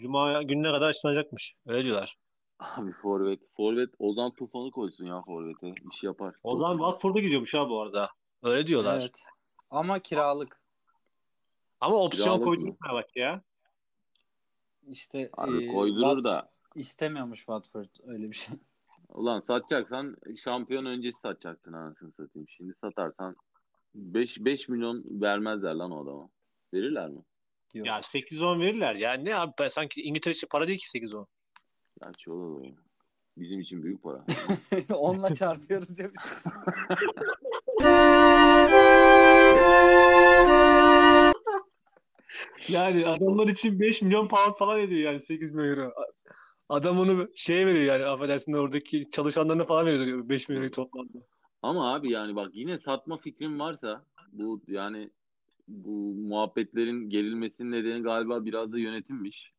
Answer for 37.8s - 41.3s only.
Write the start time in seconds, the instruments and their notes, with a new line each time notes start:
37.80 cello D4, saxophone F4 D5, violin A#5
38.66 cello E4, saxophone G4 C5, violin G5
39.56 saxophone F4, cello F4, violin A5
40.45 cello D4, saxophone D5, violin A#5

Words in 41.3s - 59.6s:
Yani adamlar için 5 milyon pound falan ediyor yani 8 milyon euro. Adam onu şeye veriyor yani affedersin oradaki çalışanlarına falan veriyor 5 milyon euro toplamda. Ama abi yani bak yine satma fikrin varsa bu yani bu muhabbetlerin gerilmesinin nedeni galiba biraz da yönetimmiş.